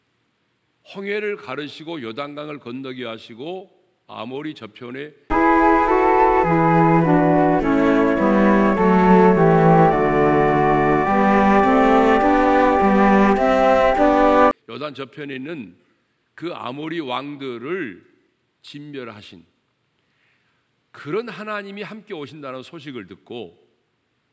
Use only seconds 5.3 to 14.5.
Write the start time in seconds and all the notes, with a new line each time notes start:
5.30 E4 G#4 B4
5.87 F#4 A4
6.43 E3 E4 G#4
7.03 D4 F#4
7.59 A3 C#4 E4 C#5
8.18 G3 B3
8.75 F#3 A3 A4
9.36 E3 G4
9.89 D3 F#4 D5
11.05 G3 B3 G4
11.63 A3 C4
12.20 B3 D4
12.81 G3 B3
13.36 C4 E5
13.95 B3 D4 D5